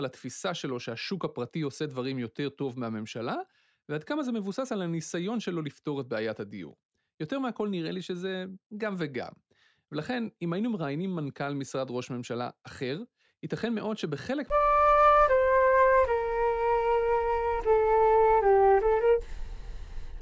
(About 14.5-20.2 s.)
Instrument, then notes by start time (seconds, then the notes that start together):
flute
14.50 D5
15.28 C5
16.06 A#4
17.64 A4
18.41 G4
18.81 A4
19.00 A#4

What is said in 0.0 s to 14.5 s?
התפיסה שלו שהשוק הפרטי עושה דברים יותר טוב מהממשלה, ועד כמה זה מבוסס על הניסיון שלו לפתור את בעיית הדיור. יותר מהכל נראה לי שזה גם וגם. ולכן, אם היינו מראיינים מנכ"ל משרד ראש ממשלה אחר, ייתכן מאוד שבחלק